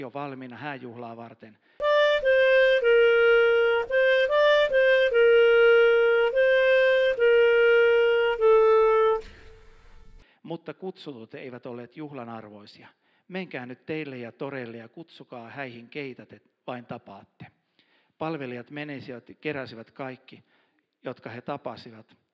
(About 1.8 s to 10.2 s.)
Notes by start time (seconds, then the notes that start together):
1.80 D5
2.22 C5
2.81 A#4
3.89 C5
4.28 D5
4.70 C5
5.11 A#4
6.32 C5
7.17 A#4
8.38 A4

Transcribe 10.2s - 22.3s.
mutta kutsutut eivät olleet juhlan arvoisia. Menkää nyt teille ja toreille ja kutsukaa häihin keitä te vain tapaatte. Palvelijat menisivät ja keräsivät kaikki, jotka he tapasivat,